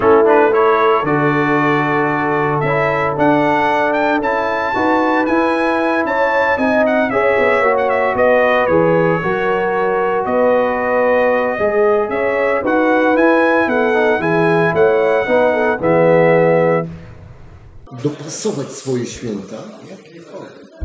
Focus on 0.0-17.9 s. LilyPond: <<
  \new Staff \with { instrumentName = "trumpet" } { \time 4/4 \tempo 4 = 114 a'8 b'8 cis''4 d''2~ | d''4 e''4 fis''4. g''8 | a''2 gis''4. a''8~ | a''8 gis''8 fis''8 e''4~ e''16 fis''16 e''8 dis''8~ |
dis''8 cis''2. dis''8~ | dis''2. e''4 | fis''4 gis''4 fis''4 gis''4 | fis''2 e''2 | }
  \new Staff \with { instrumentName = "horn" } { \time 4/4 e'4 a'2.~ | a'1~ | a'4 b'2~ b'8 cis''8~ | cis''8 dis''4 cis''2 b'8~ |
b'4. ais'2 b'8~ | b'2 dis''4 cis''4 | b'2 a'4 gis'4 | cis''4 b'8 a'8 gis'2 | }
  \new Staff \with { instrumentName = "trombone" } { \time 4/4 cis'8 d'8 e'4 fis'2~ | fis'4 e'4 d'2 | e'4 fis'4 e'2~ | e'8 dis'4 gis'4 fis'4.~ |
fis'8 gis'4 fis'2~ fis'8~ | fis'2 gis'2 | fis'4 e'4. dis'8 e'4~ | e'4 dis'4 b2 | }
  \new Staff \with { instrumentName = "tuba" } { \time 4/4 a2 d2~ | d4 cis'4 d'2 | cis'4 dis'4 e'4. cis'8~ | cis'8 c'4 cis'8 b8 ais4 b8~ |
b8 e4 fis2 b8~ | b2 gis4 cis'4 | dis'4 e'4 b4 e4 | a4 b4 e2 | }
>>